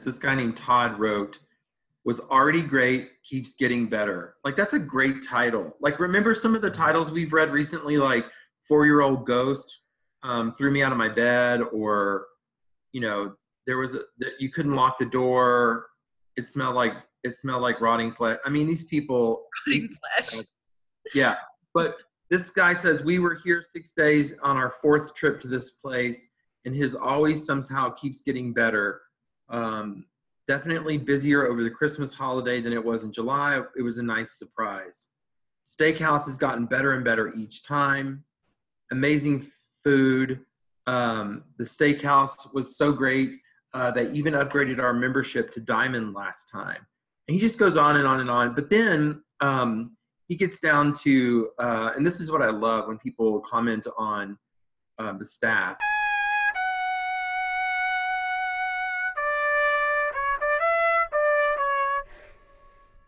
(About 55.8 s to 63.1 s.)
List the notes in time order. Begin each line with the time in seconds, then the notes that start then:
55.80 G#5
56.54 F#5
59.15 D5
60.13 C#5
60.40 D5
60.59 E5
61.12 D5
61.57 C#5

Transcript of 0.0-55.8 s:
This guy named Todd wrote, "Was already great, keeps getting better." Like that's a great title. Like remember some of the titles we've read recently, like Four Year Old Ghost um, threw me out of my bed, or you know there was a, that you couldn't lock the door. It smelled like it smelled like rotting flesh. I mean, these people. Rotting flesh. Yeah, but this guy says we were here six days on our fourth trip to this place, and his always somehow keeps getting better. Um, definitely busier over the Christmas holiday than it was in July. It was a nice surprise. Steakhouse has gotten better and better each time. Amazing food. Um, the steakhouse was so great uh, they even upgraded our membership to Diamond last time. And he just goes on and on and on. But then um, he gets down to, uh, and this is what I love when people comment on uh, the staff.